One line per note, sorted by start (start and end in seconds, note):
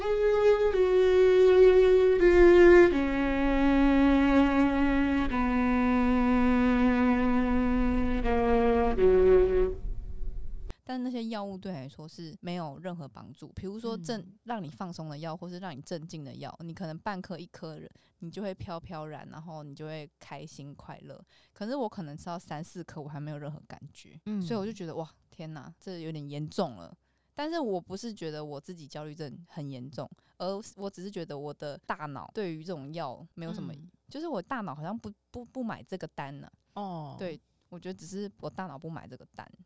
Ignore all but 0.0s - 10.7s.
0.00 0.73 G#4
0.73 2.19 F#4
2.19 2.91 F4
2.91 5.29 C#4
5.30 8.23 B3
8.23 8.96 A#3
8.96 9.70 F#3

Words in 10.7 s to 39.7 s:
但那些药物对你来说是没有任何帮助，比如说镇让你放松的药，或是让你镇静的药，你可能半颗一颗人，你就会飘飘然，然后你就会开心快乐。可是我可能吃到三四颗，我还没有任何感觉，嗯所以我就觉得哇，天哪，这有点严重了。但是我不是觉得我自己焦虑症很严重，而我只是觉得我的大脑对于这种药没有什么，嗯、就是我大脑好像不不不买这个单呢、啊。哦，对，我觉得只是我大脑不买这个单，